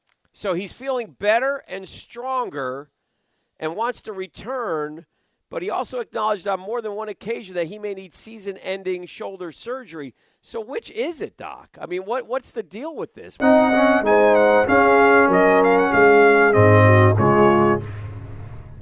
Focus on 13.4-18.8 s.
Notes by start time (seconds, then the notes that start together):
13.40 C4 D#4 D#5 F#5
13.73 C#4
14.01 G#3 D#4 C5 G#5
14.35 F#5
14.66 C#4 G#4 F5
15.27 F#3 A#4 D#5
15.63 F5
15.78 F#5
15.90 G#3 G#4 F5
16.52 G#2 C4 D#5
16.85 F#4
17.17 C#3 G#3 F4 C#5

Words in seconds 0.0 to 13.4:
so he's feeling better and stronger, and wants to return. But he also acknowledged on more than one occasion that he may need season-ending shoulder surgery. So which is it, Doc? I mean, what what's the deal with this?